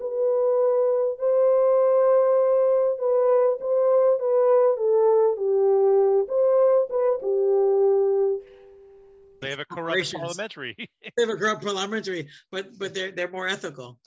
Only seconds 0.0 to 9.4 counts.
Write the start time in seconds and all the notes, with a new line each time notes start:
0.00 B4
1.18 C5
2.98 B4
3.60 C5
4.19 B4
4.76 A4
5.36 G4
6.28 C5
6.89 B4
7.22 G4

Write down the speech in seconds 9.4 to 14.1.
they have a corrupt corporations. parliamentary. They have a corrupt parliamentary, but but they're they're more ethical.